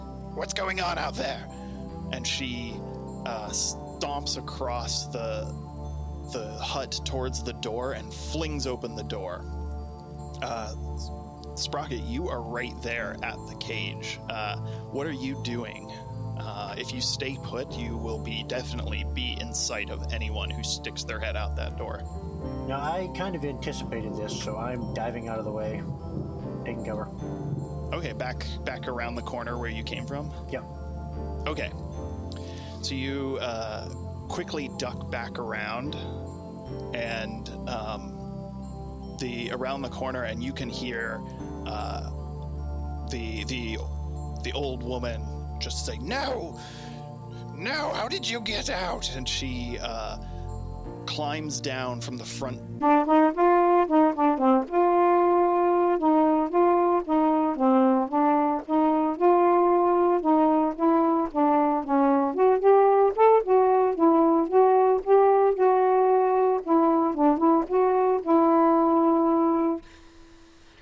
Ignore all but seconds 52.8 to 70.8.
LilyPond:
\new Staff \with { instrumentName = "saxophone" } { \time 4/4 \tempo 4 = 113 d'8 dis'8 f'4 dis'8 d'8 c'8 f'8~ | f'2 dis'4 f'4 | dis'4 c'4 d'4 dis'4 | f'2 dis'4 e'4 |
d'4 cis'4 fis'8 g'4 a'8 | fis'4 e'4 fis'4 g'4 | fis'2 e'4 d'8 e'8 | fis'4 e'2. | }